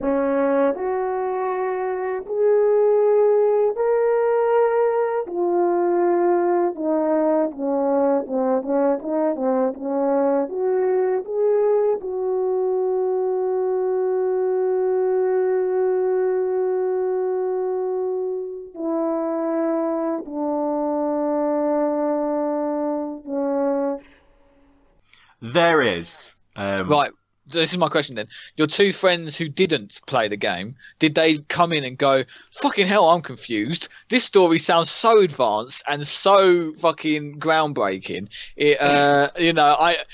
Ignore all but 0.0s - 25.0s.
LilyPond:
\new Staff \with { instrumentName = "horn" } { \time 4/4 \tempo 4 = 80 cis'4 fis'2 gis'4~ | gis'4 ais'2 f'4~ | f'4 dis'4 cis'4 c'8 cis'8 | dis'8 c'8 cis'4 fis'4 gis'4 |
fis'1~ | fis'1~ | fis'4 e'2 d'4~ | d'2. cis'4 | }